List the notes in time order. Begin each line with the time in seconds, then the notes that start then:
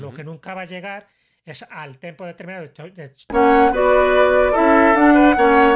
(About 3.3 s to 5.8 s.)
3.30 A#3 C#4 C#5 F#5
3.71 B3 F#4 B4 D5
4.51 E4 A4 E5
4.58 C#4
4.94 D4 F#5
5.14 B4
5.36 A#3 C#4 C#5